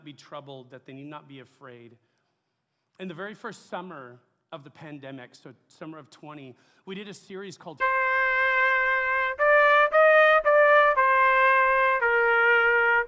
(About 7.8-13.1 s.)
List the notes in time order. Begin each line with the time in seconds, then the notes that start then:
7.80 C5
9.38 D5
9.91 D#5
10.44 D5
10.96 C5
12.00 A#4